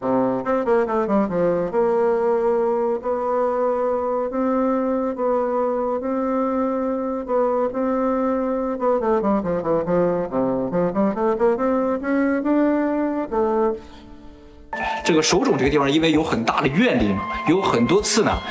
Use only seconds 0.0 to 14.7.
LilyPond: \new Staff \with { instrumentName = "bassoon" } { \time 4/4 \tempo 4 = 140 c4 c'8 ais8 a8 g8 f4 | ais2. b4~ | b2 c'2 | b2 c'2~ |
c'4 b4 c'2~ | c'8 b8 a8 g8 f8 e8 f4 | c4 f8 g8 a8 ais8 c'4 | cis'4 d'2 a4 | }